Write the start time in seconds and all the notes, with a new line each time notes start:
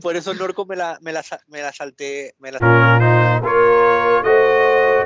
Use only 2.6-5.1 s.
2.60 A#2 C#4 F4 A#4
2.99 D#4 C5
3.42 A#3 F4 A#4 C#5
4.22 A3 F#4 C5 D#5